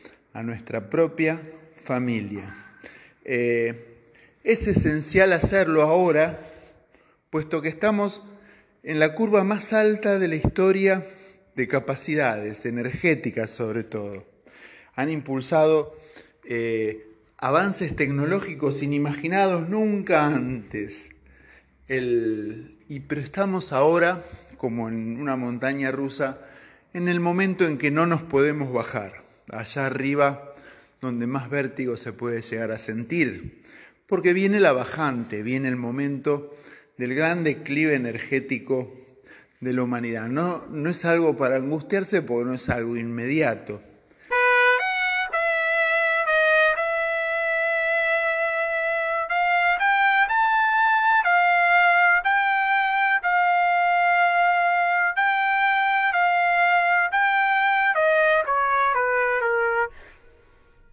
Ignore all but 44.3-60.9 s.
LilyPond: \new Staff \with { instrumentName = "trumpet" } { \time 4/4 \tempo 4 = 123 b'4 fis''4 e''2 | dis''4 e''2.~ | e''2~ e''16 f''4 g''8.~ | g''16 a''2 f''4.~ f''16~ |
f''16 g''2 f''4.~ f''16~ | f''2~ f''16 g''4.~ g''16~ | g''16 f''2 g''4.~ g''16 | dis''4 cis''4 b'4 ais'4 | }